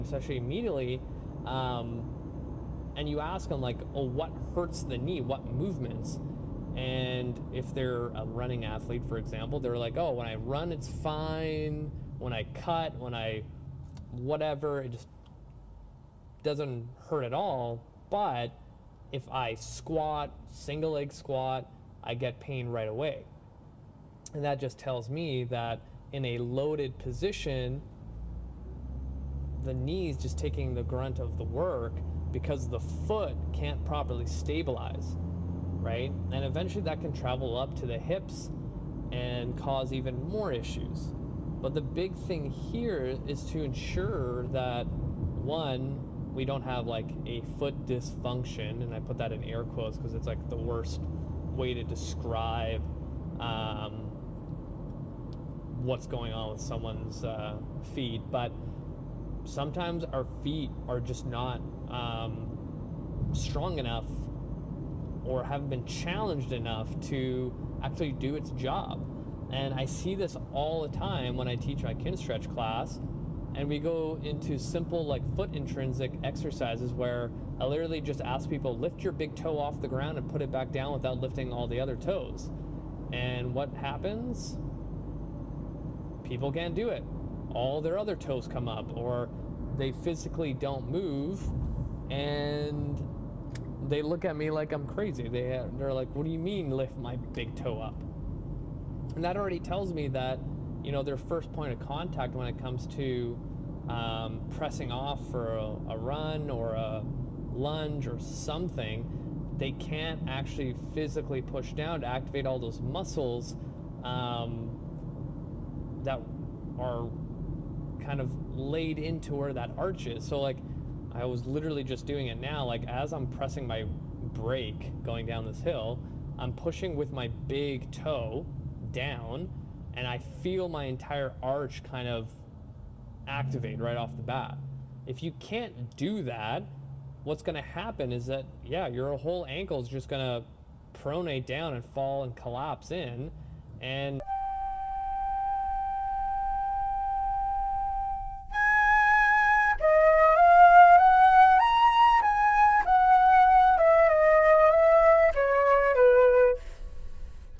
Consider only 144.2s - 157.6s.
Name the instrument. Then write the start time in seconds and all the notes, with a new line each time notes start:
flute
144.20 G5
148.51 G#5
149.80 D#5
150.36 F5
150.97 F#5
151.59 A#5
152.21 G#5
152.85 F#5
153.78 E5
154.09 D#5
154.70 E5
155.34 C#5
155.95 B4